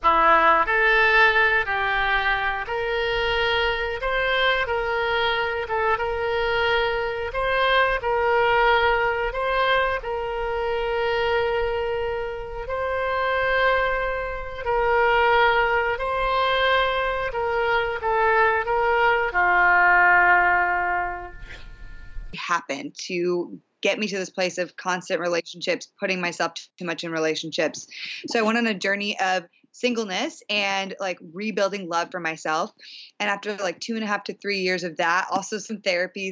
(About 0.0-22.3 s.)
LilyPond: \new Staff \with { instrumentName = "oboe" } { \time 4/4 \tempo 4 = 90 e'4 a'4. g'4. | ais'2 c''4 ais'4~ | ais'8 a'8 ais'2 c''4 | ais'2 c''4 ais'4~ |
ais'2. c''4~ | c''2 ais'2 | c''2 ais'4 a'4 | ais'4 f'2. | }